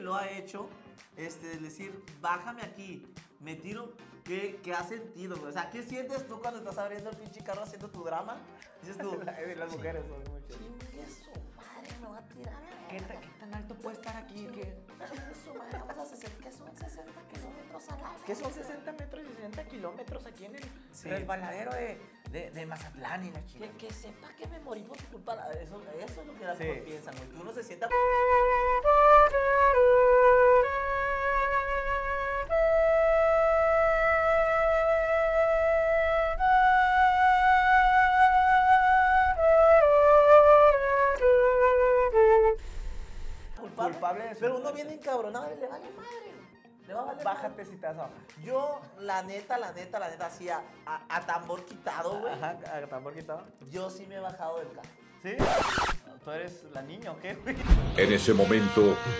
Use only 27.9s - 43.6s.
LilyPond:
\new Staff \with { instrumentName = "flute" } { \time 4/4 \tempo 4 = 131 b'2 d''4 cis''4 | b'2 cis''2~ | cis''2 e''2~ | e''1~ |
e''2~ e''8 fis''4.~ | fis''1~ | fis''4 e''4 d''2 | cis''4 b'2 a'4 | }